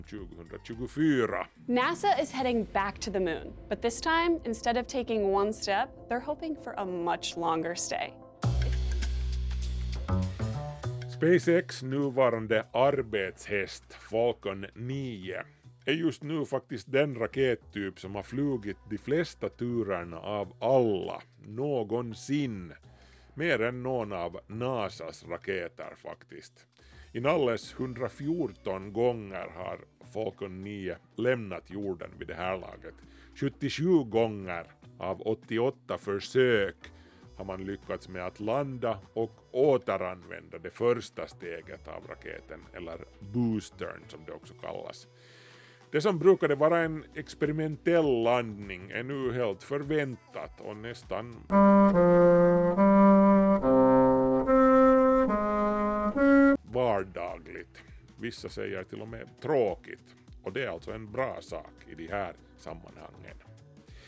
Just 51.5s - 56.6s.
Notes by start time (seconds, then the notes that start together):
51.50 G3
51.92 F3
52.75 G3
53.60 C3
54.45 C4
55.27 G#3
56.15 C#4